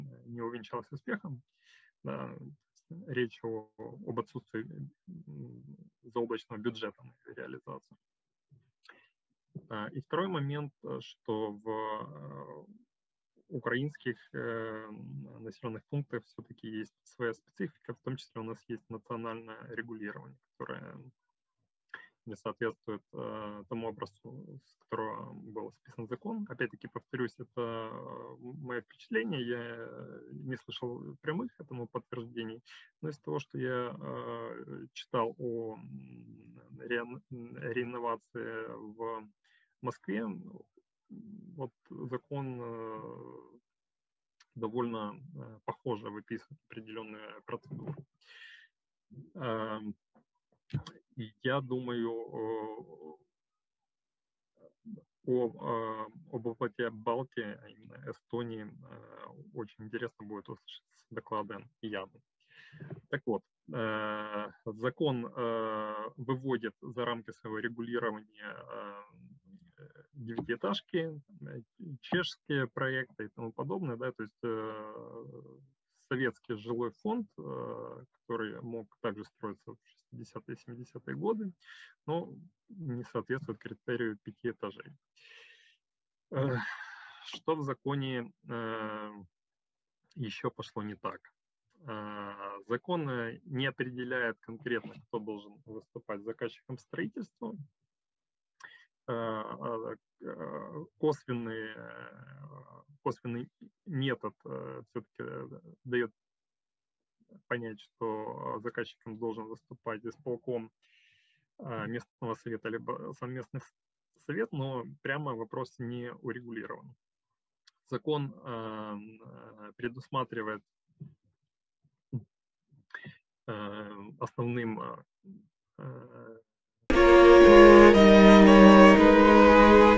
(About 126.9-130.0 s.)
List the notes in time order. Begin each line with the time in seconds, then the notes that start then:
126.90 A#3 F4 A#4 C#5
127.46 G#3
127.93 G3 D#4 D#5
128.46 C#5
128.97 G#3 B4
129.46 G#4